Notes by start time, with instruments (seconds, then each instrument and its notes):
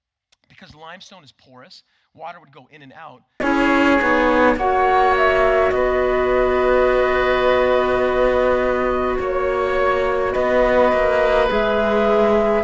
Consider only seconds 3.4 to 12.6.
3.40 cello C#4, clarinet E4, oboe G#4, flute C#5
3.99 cello B3, clarinet D#4
4.56 cello A#3, clarinet F#4, oboe C#5, flute F#5
5.17 flute E5
5.70 cello B3, oboe B4, flute D#5
9.19 cello A#3, oboe C#5, flute C#5
10.32 cello B3, oboe B4, flute D#5
10.92 cello A#3
11.49 cello G#3, clarinet G#4, flute E5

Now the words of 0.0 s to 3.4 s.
because limestone is porous, water would go in and out.